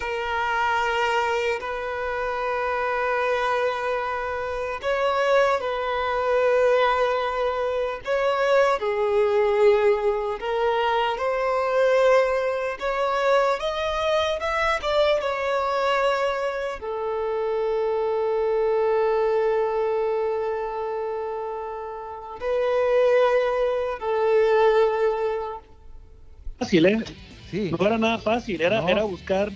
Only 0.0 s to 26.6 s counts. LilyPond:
\new Staff \with { instrumentName = "violin" } { \time 4/4 \tempo 4 = 75 ais'2 b'2~ | b'2 cis''4 b'4~ | b'2 cis''4 gis'4~ | gis'4 ais'4 c''2 |
cis''4 dis''4 e''8 d''8 cis''4~ | cis''4 a'2.~ | a'1 | b'2 a'2 | }